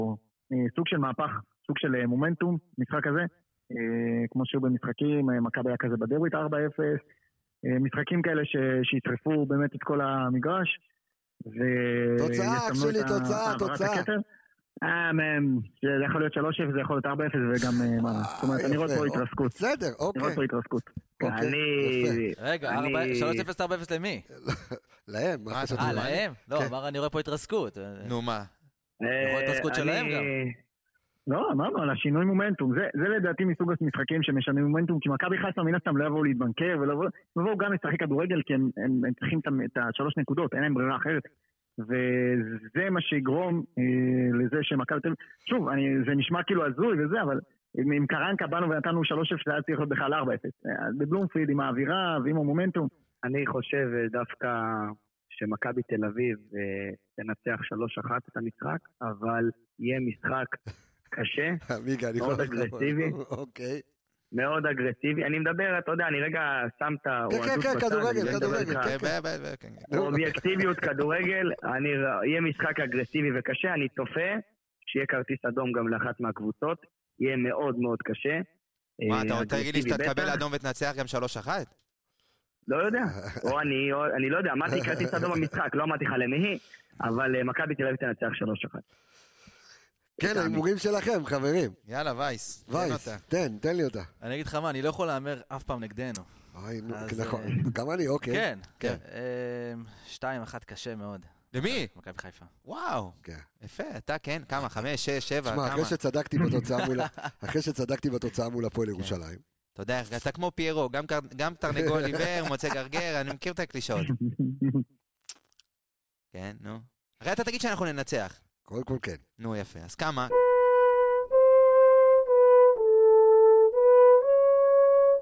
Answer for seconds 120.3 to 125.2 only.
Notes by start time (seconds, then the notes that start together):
120.30 B4
121.30 C5
122.26 B4
122.76 A4
123.72 B4
124.21 C#5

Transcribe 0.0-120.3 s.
אה, סוג של מהפך, סוג של אה, מומנטום, משחק הזה. כמו שהיו במשחקים, מכבי היה כזה בדרביט 4-0, אה, משחקים כאלה שיטרפו באמת את כל המגרש. ו- תוצאה, אח יסמנו שלי, תוצאה, תוצאה. אה, זה יכול להיות 3-0, זה יכול להיות 4-0 וגם אה, מה, זאת אומרת, אני רואה פה אוקיי. התרסקות. בסדר, אני רואה אוקיי. פה התרסקות. אוקיי, אני... רגע, אני- 3-0 4-0 למי? להם? אה? להם? לא, כן. אמר אני רואה פה התרסקות. נו, מה? יכול להיות התרסקות אה, שלהם אני- גם. לא, אמרנו על השינוי מומנטום, זה, זה לדעתי מסוג המשחקים שמשנים מומנטום, כי מכבי חיפה מן הסתם לא יבואו להתבנקר, ולא יבואו גם לשחק כדורגל, כי הם, הם, הם צריכים את השלוש נקודות, אין להם ברירה אחרת. וזה מה שיגרום אה, לזה שמכבי תל אביב, שוב, אני, זה נשמע כאילו הזוי וזה, אבל עם קרנקה באנו ונתנו 3-0, זה היה צריך להיות בכלל 4-0. אה, בבלומפילד עם האווירה ועם המומנטום, אני חושב אה, דווקא שמכבי תל אביב אה, תנצח 3-1 את המשחק, אבל יהיה משחק קשה, מאוד יכול- אגרסיבי. אוקיי. מאוד אגרסיבי. אני מדבר, אתה יודע, אני רגע שם את האוהדות כן, כן, בצד, כדורגל, כדורגל, איתך כן, כן, כן. אובייקטיביות כדורגל, אני, יהיה משחק אגרסיבי וקשה, אני צופה שיהיה כרטיס אדום גם לאחת מהקבוצות, יהיה מאוד מאוד קשה. מה, אה, אתה רוצה להגיד לי שאתה תקבל. אדום ותנצח גם 3-1? לא יודע, או אני, או אני לא יודע, אמרתי כרטיס אדום במשחק, לא אמרתי לך למי, אבל אה, מכבי תל אביב תנצח 3-1. כן, ההימורים שלכם, חברים. יאללה, וייס. וייס. תן, תן לי אותה. אני אגיד לך מה, אני לא יכול להמר אף פעם נגדנו. אוי, נכון. אה, גם אני, אוקיי. כן, כן. כן. 2-1 קשה מאוד. למי? מכבי חיפה. וואו. כן. יפה, אתה כן, כמה? חמש, שש, שבע, תשמע, אחרי כמה? שצדקתי בתוצאה מול אחרי שצדקתי בתוצאה מול הפועל ירושלים, אתה יודע, אתה כמו פיירו, גם תרנגול עיוור, מוצא גרגר, אני מכיר את הקלישאות. כן, נו. הרי אתה תגיד שאנחנו ננצח. קודם כל כן. נו, יפה. אז כמה?